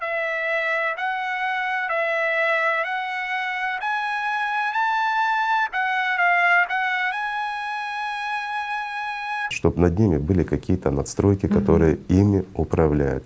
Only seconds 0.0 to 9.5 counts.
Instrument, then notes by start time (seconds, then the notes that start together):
trumpet
0.00 E5
0.97 F#5
1.89 E5
2.84 F#5
3.80 G#5
4.73 A5
5.72 F#5
6.18 F5
6.69 F#5
7.11 G#5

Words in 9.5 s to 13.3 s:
чтобы над ними были какие-то надстройки, которые угу. ими управляют.